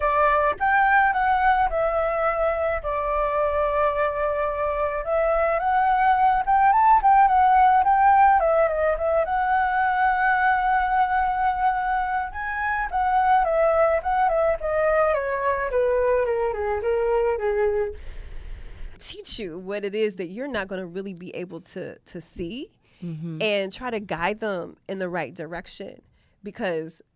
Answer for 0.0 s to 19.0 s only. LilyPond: \new Staff \with { instrumentName = "flute" } { \time 4/4 \tempo 4 = 107 d''4 g''4 fis''4 e''4~ | e''4 d''2.~ | d''4 e''4 fis''4. g''8 | a''8 g''8 fis''4 g''4 e''8 dis''8 |
e''8 fis''2.~ fis''8~ | fis''2 gis''4 fis''4 | e''4 fis''8 e''8 dis''4 cis''4 | b'4 ais'8 gis'8 ais'4 gis'4 | }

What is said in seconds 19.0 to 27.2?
teach you what it is that you're not going to really be able to to see mm-hmm. and try to guide them in the right direction. Because